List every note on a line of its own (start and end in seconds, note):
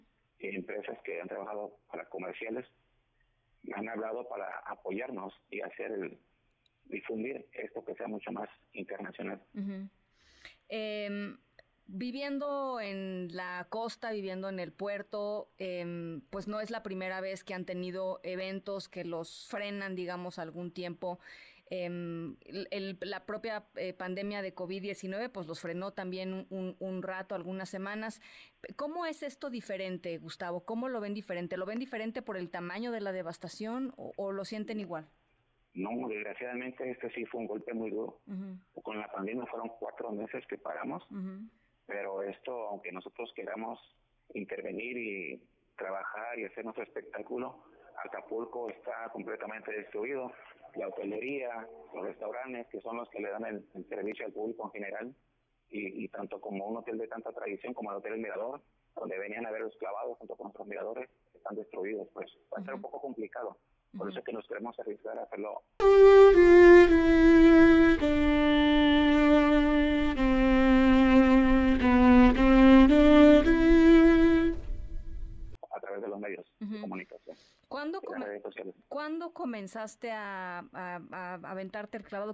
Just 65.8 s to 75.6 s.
65.80 66.34 G4
66.34 66.89 F4
66.89 67.98 E4
68.00 70.15 D4
70.15 71.79 C4
71.80 72.35 B3
72.35 72.89 C4
72.89 73.43 D4
73.44 74.53 E4